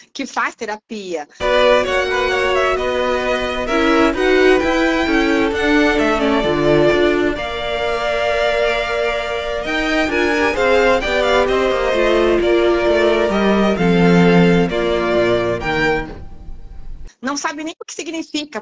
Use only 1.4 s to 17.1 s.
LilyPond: <<
  \new Staff \with { instrumentName = "violin" } { \time 4/4 \tempo 4 = 131 d''4 fis''4. e''8 dis''4~ | dis''4 e''4 fis''4 g''4~ | g''4 fis''4 e''8 d''4.~ | d''4 f''2.~ |
f''2 g''4 gis''4 | f''4 g''8 f''8 dis''2 | d''2 dis''4 f''4~ | f''4 d''2 g''4 | }
  \new Staff \with { instrumentName = "violin" } { \time 4/4 b'4 cis''8 b'8 cis''4 b'4~ | b'4 ais'4 b'2 | a'1~ | a'4 d''2.~ |
d''2 dis''4 ais'4 | c''4 d''4 c''2 | ais'2. a'4~ | a'4 f'2 ais'4 | }
  \new Staff \with { instrumentName = "viola" } { \time 4/4 fis'1~ | fis'4 e'4 fis'4 e'4~ | e'4 d'4. cis'8 f'4~ | f'4 ais'2.~ |
ais'2. f'8 g'8 | gis'4 g'2 f'4~ | f'2 g'4 c'4~ | c'4 ais2. | }
  \new Staff \with { instrumentName = "cello" } { \time 4/4 b4 ais2 b4~ | b4 cis'4 dis'4 e'4 | cis'4 d'4 a4 d4 | d'4 ais2.~ |
ais2 dis'4 d'4 | c'4 b4 c'8 ais8 a4 | ais4 a4 g4 f4~ | f4 ais4 ais,4 dis4 | }
>>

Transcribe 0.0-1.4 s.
que faz terapia.